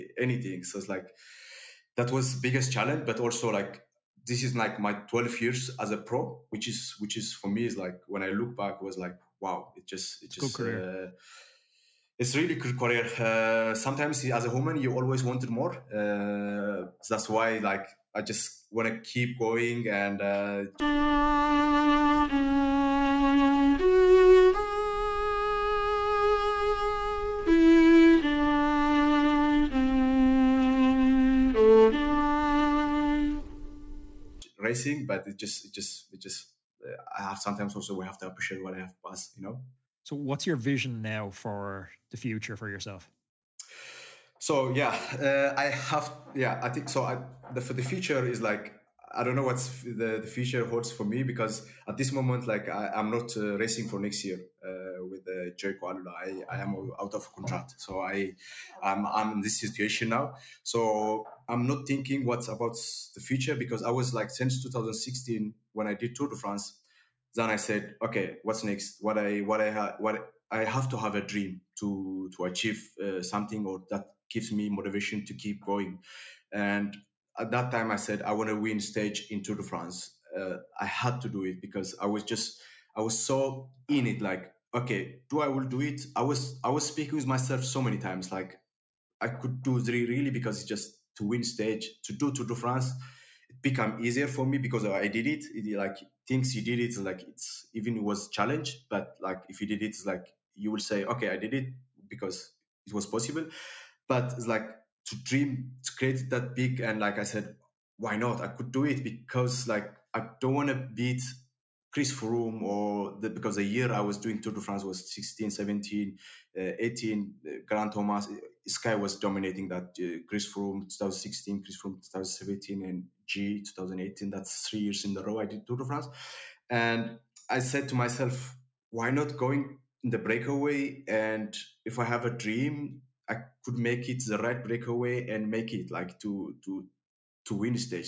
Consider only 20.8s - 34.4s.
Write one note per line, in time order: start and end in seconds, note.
20.80 22.28 D4
22.29 23.77 C#4
23.79 24.53 F#4
24.53 27.47 G#4
27.47 28.21 E4
28.22 29.70 D4
29.70 31.54 C4
31.54 31.91 A3
31.91 33.40 D4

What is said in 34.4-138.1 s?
racing. But it just, it just, it just. Uh, I have sometimes also we have to appreciate what I have passed. You know. So, what's your vision now for the future for yourself? So yeah, uh, I have. Yeah, I think so. I, the, for the future is like I don't know what's the, the future holds for me because at this moment, like I, am not uh, racing for next year uh, with uh, Jayco AlUla. I, I am out of contract, so I I'm, I'm in this situation now. So I'm not thinking what's about the future because I was like since 2016 when I did Tour de France. Then I said, okay, what's next? What I what I ha- what I have to have a dream to to achieve uh, something or that gives me motivation to keep going, and at that time I said I want to win stage in Tour de France. Uh, I had to do it because I was just I was so in it. Like, okay, do I will do it? I was I was speaking with myself so many times. Like, I could do three really because it's just to win stage to do to do France. It became easier for me because I did it. it like things you did it like it's even it was challenge but like if you did it it's like you will say okay i did it because it was possible but it's like to dream to create that big and like i said why not i could do it because like i don't want to beat Chris Froome or the, because the year I was doing Tour de France was 16, 17, uh, 18, uh, Geraint Thomas, Sky was dominating that. Uh, Chris Froome 2016, Chris Froome 2017, and G 2018. That's three years in a row I did Tour de France. And I said to myself, why not going in the breakaway? And if I have a dream, I could make it the right breakaway and make it like to, to, to win stage.